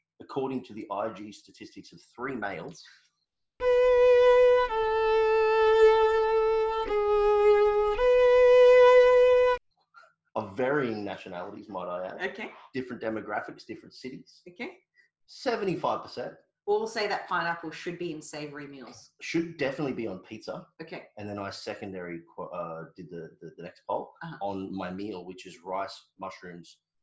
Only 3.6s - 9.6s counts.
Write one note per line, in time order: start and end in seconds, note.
3.60 4.68 B4
4.68 6.86 A4
6.88 7.97 G#4
7.97 9.58 B4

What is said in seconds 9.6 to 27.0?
of varying nationalities, might I add, okay. different demographics, different cities, Okay. 75% We'll say that pineapple should be in savory meals. should definitely be on pizza. Okay. And then I secondary uh, did the, the, the next poll Uh-huh. on my meal, which is rice, mushrooms,